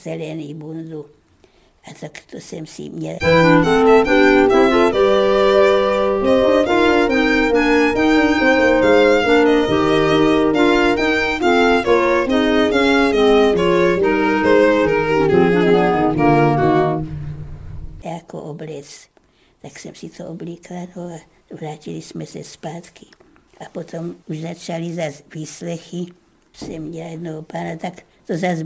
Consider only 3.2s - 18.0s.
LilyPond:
<<
  \new Staff \with { instrumentName = "violin" } { \time 4/4 \tempo 4 = 139 g''4 fis''8 e''8 g''4 e''4 | d''2. dis''4 | f''4 g''4 gis''4 g''4~ | g''4 f''4. dis''4.~ |
dis''4 f''4 g''4 f''4 | cis''4 dis''4 f''4 dis''4 | cis''4 ais'4 c''4 ais'4 | gis'2 ais'4 fis'4 | }
  \new Staff \with { instrumentName = "horn" } { \time 4/4 b'4 a'4 g'4. a'8 | b'2. c''4 | ais'1 | c''2 ais'2~ |
ais'2. a'4 | ais'4 gis'2.~ | gis'4 ais'4. gis'4 g'8~ | g'8 f'16 dis'16 d'8 dis'8 f'4 dis'4 | }
  \new Staff \with { instrumentName = "clarinet" } { \time 4/4 e'8 d'8 c'4 d'4 e'8 f'8 | g'1 | f'4 dis'4 d'4 dis'4~ | dis'2 d'4 g'4~ |
g'4 f'4 dis'4 c'4 | f'4 dis'4 cis'4 c'4 | f'4 dis'2~ dis'8. cis'16 | c'8 d'16 c'16 b4 ais2 | }
  \new Staff \with { instrumentName = "tuba" } { \time 4/4 e4 a4 b4 c'4 | g2. c'8 d'8 | dis'8 d'8 c'4 ais4 dis'8 d'8 | c'8 ais8 gis4 ais4 dis4 |
dis'4 d'4 dis'4 f'4 | ais4 c'4 cis'4 gis4 | f4 g4 gis4 dis4 | f4. dis8 d4 dis4 | }
>>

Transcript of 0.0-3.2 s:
zelený bundu. A tak to jsem si měla